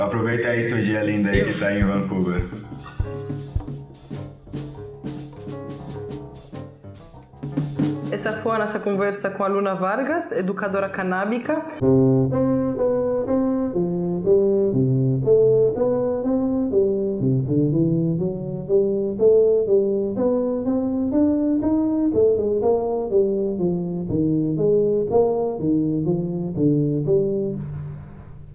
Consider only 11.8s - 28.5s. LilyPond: \new Staff \with { instrumentName = "tuba" } { \time 4/4 \tempo 4 = 122 c4 c'4 b4 c'4 | f4 g4 c4 a4 | b4 c'4 g4 c8 d8 | e4 fis4 g4 a4 |
g4 b4 c'4 d'4 | dis'4 a8 gis8 ais4 g4 | f4 dis4 gis4 ais4 | dis4 f4 d4 g4 | }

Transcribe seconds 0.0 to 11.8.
Aproveita aí seu dia lindo aí que tá em Vancouver. Essa foi a nossa conversa com a Luna Vargas, educadora canábica.